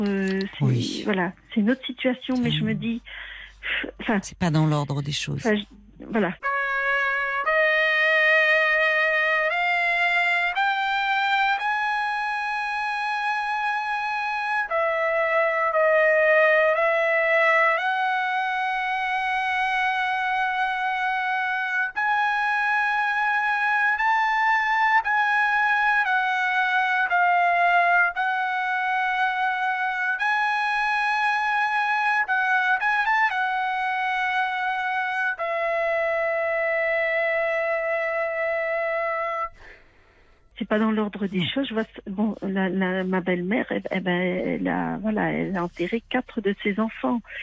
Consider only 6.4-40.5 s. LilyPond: \new Staff \with { instrumentName = "trumpet" } { \time 4/4 \tempo 4 = 58 cis''4 dis''2 f''4 | g''4 gis''2. | e''4 dis''4 e''4 fis''4~ | fis''2. gis''4~ |
gis''4 a''4 gis''4 fis''4 | f''4 fis''2 gis''4~ | gis''4 fis''8 gis''16 a''16 fis''2 | e''1 | }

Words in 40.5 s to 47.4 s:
c'est pas dans l'ordre des Non. choses. Je vois, bon, la, la- ma belle-mère, eh, eh ben, elle a, voilà, elle a enterré quatre de ses enfants